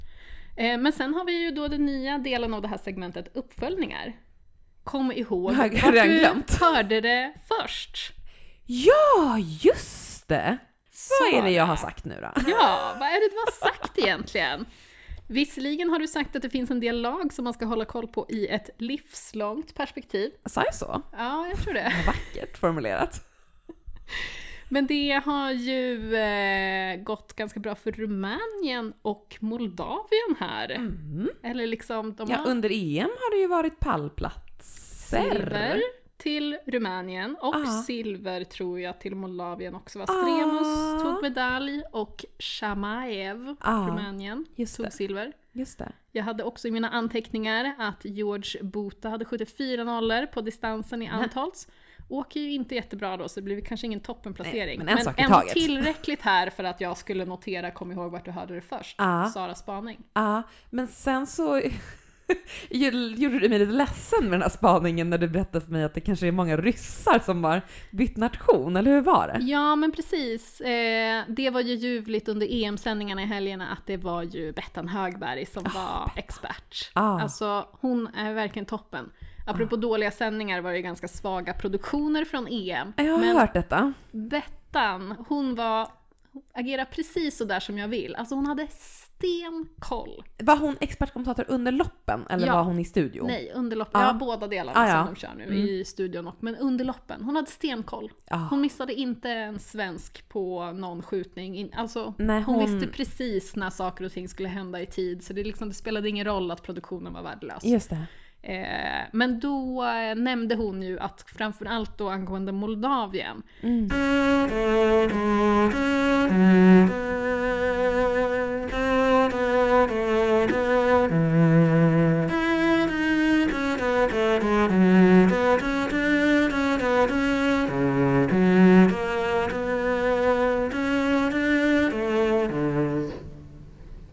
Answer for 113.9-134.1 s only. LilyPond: \new Staff \with { instrumentName = "cello" } { \time 4/4 \tempo 4 = 100 cis'4 a4 gis4 cis'4 | fis4 b2. | c'4 b4 a4 b4 | e2 e'4 dis'4 |
cis'8 b8 a8 gis8 fis4 b8 cis'8 | d'4 cis'8 b8 cis'4 cis4 | fis4 ais4 b2 | cis'4 d'4 a4 d4 | }